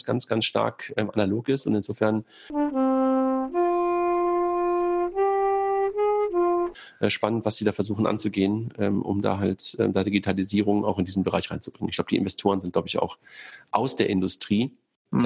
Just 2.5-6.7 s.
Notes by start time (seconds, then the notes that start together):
2.50 D4
2.69 C4
3.49 F4
5.11 G4
5.92 G#4
6.28 F4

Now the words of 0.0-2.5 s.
ganz, ganz stark ähm, analog ist. Und insofern